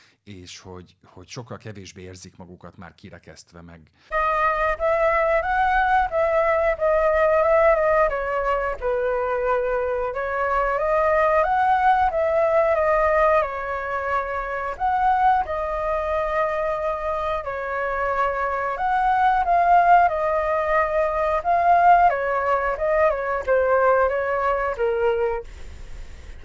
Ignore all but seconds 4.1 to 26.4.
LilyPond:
\new Staff \with { instrumentName = "flute" } { \time 4/4 \tempo 4 = 90 dis''4 e''4 fis''4 e''4 | dis''4 e''8 dis''8 cis''4 b'4~ | b'4 cis''4 dis''4 fis''4 | e''4 dis''4 cis''2 |
fis''4 dis''2. | cis''2 fis''4 f''4 | dis''2 f''4 cis''4 | dis''8 cis''8 c''4 cis''4 ais'4 | }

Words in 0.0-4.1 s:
és hogy, hogy sokkal kevésbé érzik magukat már kirekesztve, meg